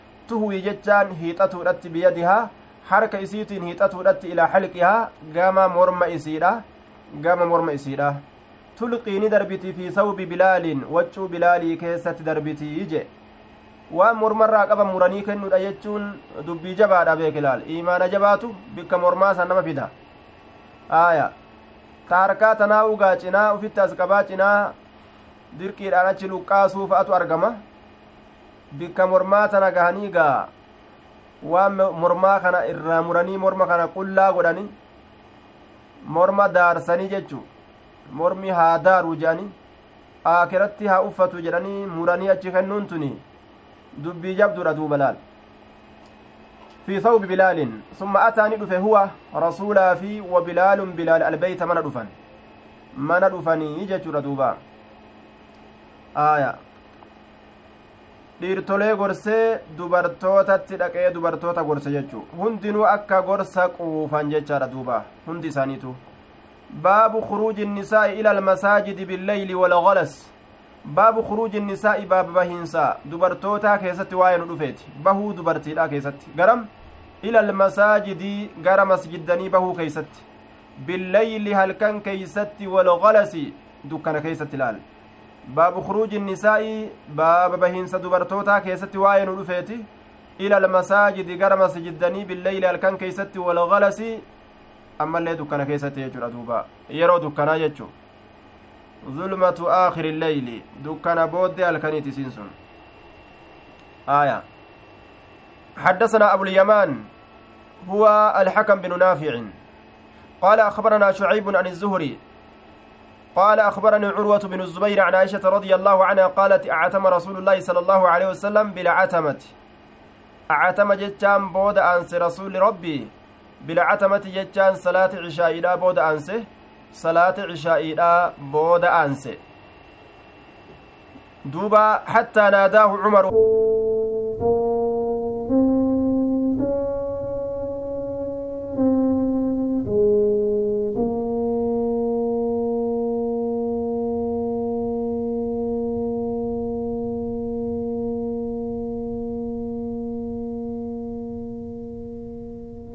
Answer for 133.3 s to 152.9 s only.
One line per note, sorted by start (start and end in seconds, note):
133.30 134.39 A3
134.40 135.48 A#3
135.48 136.57 C4
136.58 138.76 C#4
138.76 139.85 C4
139.85 140.94 G#3
140.95 152.95 A#3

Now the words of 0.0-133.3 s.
tuhwii jechaan hiixatuudhatti biyadihaa harka isiitiin hiixatuudhatti ilaa xalqihaa gama morma isiidha gama morma isiidha tulqii ni darbiti fi sawbi bilaaliin waccuu bilaalii keessatti darbitii je waan mormarraa qaban muranii kennuudha jechuun dubbii jabaadha beekilaal imaana jabaatu bikka mormaa san nama fida aaya ta harkaa tanaa ugaa cinaa ufitti as qabaa cinaa dirqiidhaan achi luqqaasuu fa'atu argama bikka mormaa tana gahanii gaa waan mormaa kana irraa muranii morma kana qullaa godhani morma daarsanii jechu mormi haa daaru jedhani aakiratti haa uffatu jedhanii muranii achi kennuun tuni dubbii jabduudha duuba laal في ثوب بلال ثم أتى ندفه هو رسولا في وبلال بلال البيت من دفن من دفني جتر دوبا آية dhiirtolee gorsee dubartootatti dhaqee dubartoota gorse jechuu hundinuu akka gorsa quufan jechaadha duuba hundi isaaniitu baabu khuruuji innisaa'i ila almasaajidi billeyli walgalas baabu khuruuji innisaa'i baaba bahiinsaa dubartootaa keessatti waa'ee nu dhufeeti bahuu dubartiidha keessatti garam ila almasaajidi gara masjiddanii bahuu keeysatti billeyli halkan keeysatti walgalasi dukkana keeysatti ilaal baabu khuruuji innisaa'i baaba bahiinsa dubartootaa keessatti waa'ee nu dhufeeti ila almasaajidi gara masjiddanii billeyli halkan keeysatti walgalasi ammallee dukkana keessatti jechuudha duuba yeroo dukkanaa jechuu zulmatu aakhiri illeyli dukkana booddee halkaniiti isiin sun aya حدثنا أبو اليمان. هو الحكم بن نافع. قال أخبرنا شعيب عن الزهري. قال أخبرني عروة بن الزبير عن عائشة رضي الله عنها قالت أعتم رسول الله صلى الله عليه وسلم بالعتمة. أعتم جتان بود أنس رسول ربي. بالعتمة جتان صلاة عشاء إلى بود أنسه. عشاء إلى بود أنسه duuba hattaa naadaahu cumaru